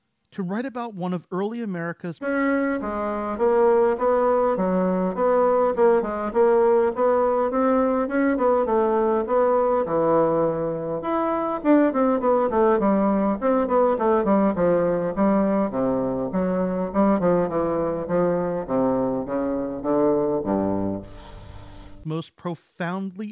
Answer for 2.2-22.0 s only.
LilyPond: \new Staff \with { instrumentName = "bassoon" } { \time 4/4 \tempo 4 = 102 cis'4 gis4 ais4 b4 | fis4 b4 ais8 gis8 ais4 | b4 c'4 cis'8 b8 a4 | b4 e2 e'4 |
d'8 c'8 b8 a8 g4 c'8 b8 | a8 g8 f4 g4 c4 | fis4 g8 f8 e4 f4 | c4 cis4 d4 g,4 | }